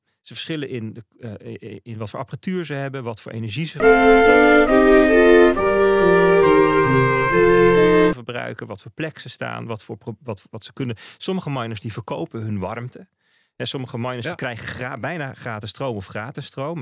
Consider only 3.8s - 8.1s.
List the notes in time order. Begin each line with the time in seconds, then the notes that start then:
3.80 A3 C4 A4 F5
4.25 B3 D4
4.66 C4 D#4 G4 D#5
5.08 F4 A4
5.54 G3 G4 A#4 D5
5.99 F3
6.41 D#3 C5
6.85 C3
7.31 F3 F4 A4
7.75 D#4